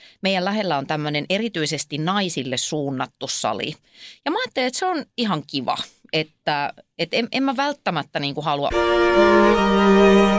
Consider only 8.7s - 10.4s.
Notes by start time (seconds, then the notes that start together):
8.71 A#3 F4 A#4 D5
9.16 G#3
9.54 G3 G4 D#5